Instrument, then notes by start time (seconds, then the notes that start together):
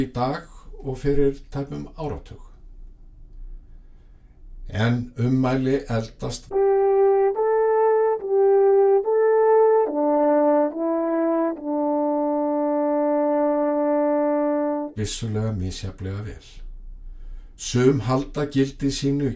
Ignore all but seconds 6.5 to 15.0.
horn
6.51 G4
7.35 A4
8.20 G4
9.04 A4
9.86 D4
10.71 E4
11.56 D4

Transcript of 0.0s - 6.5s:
í dag og fyrir tæpum áratug. En ummæli eldast